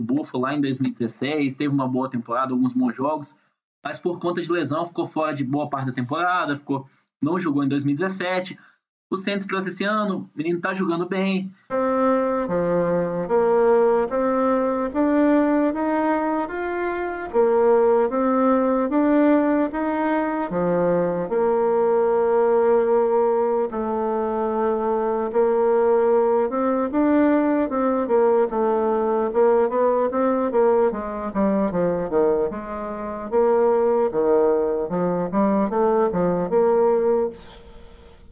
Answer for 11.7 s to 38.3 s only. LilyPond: \new Staff \with { instrumentName = "bassoon" } { \time 4/4 \tempo 4 = 75 c'4 f4 ais4 c'4 | d'4 dis'4 f'4 ais4 | c'4 d'4 dis'4 f4 | ais2. a4~ |
a4 ais4. c'8 d'4 | c'8 ais8 a4 ais8 b8 c'8 ais8 | gis8 g8 f8 dis8 gis4 ais4 | dis4 f8 g8 a8 f8 ais4 | }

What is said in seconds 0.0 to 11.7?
Buffalo lá em 2016, teve uma boa temporada, alguns bons jogos, mas por conta de lesão ficou fora de boa parte da temporada, ficou não jogou em 2017. O Saints trouxe esse ano, o menino tá jogando bem,